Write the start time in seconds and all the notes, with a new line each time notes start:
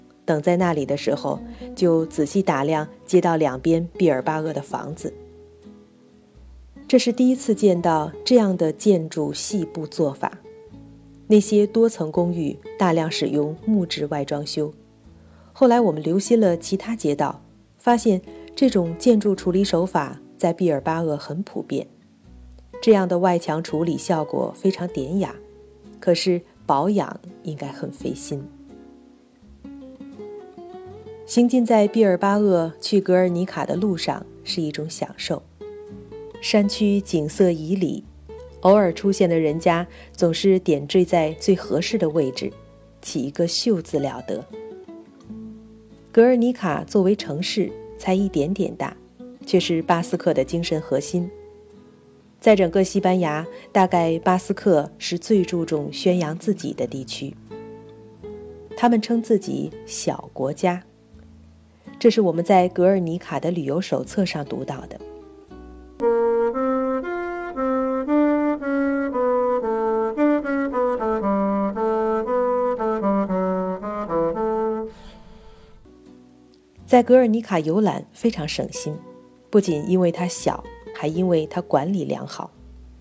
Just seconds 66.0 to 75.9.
66.00 A#3
66.52 C4
67.02 F4
67.54 C4
68.05 D4
68.60 C#4
69.11 B3
69.61 A3
70.16 D4
70.43 C#4
70.71 B3
70.98 A3
71.20 G3
71.74 A3
72.24 B3
72.78 A3
73.00 G3
73.27 F#3
73.80 G#3
74.07 E3
74.33 A3